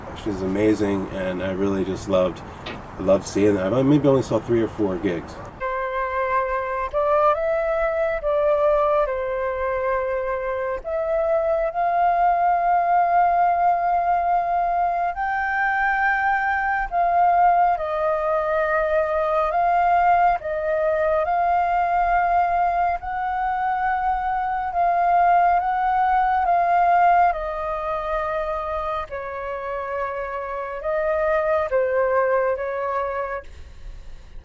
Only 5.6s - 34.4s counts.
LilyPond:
\new Staff \with { instrumentName = "flute" } { \time 4/4 \tempo 4 = 69 c''4. d''8 e''4 d''4 | c''2 e''4 f''4~ | f''2. g''4~ | g''4 f''4 dis''2 |
f''4 dis''4 f''2 | fis''2 f''4 fis''4 | f''4 dis''2 cis''4~ | cis''4 dis''4 c''4 cis''4 | }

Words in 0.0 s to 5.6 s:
she's amazing, and I really just loved, loved seeing that. I maybe only saw three or four gigs,